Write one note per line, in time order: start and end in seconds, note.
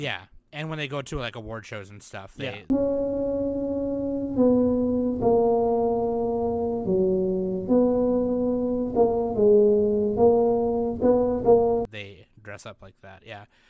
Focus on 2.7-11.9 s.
2.70 4.36 C#4
4.36 5.20 B3
5.21 6.85 A#3
6.85 7.68 F#3
7.68 8.93 B3
8.95 9.35 A#3
9.35 10.17 G#3
10.17 11.00 A#3
11.01 11.43 B3
11.44 11.85 A#3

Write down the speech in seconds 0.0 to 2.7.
yeah. And when they go to like award shows and stuff, they Yeah.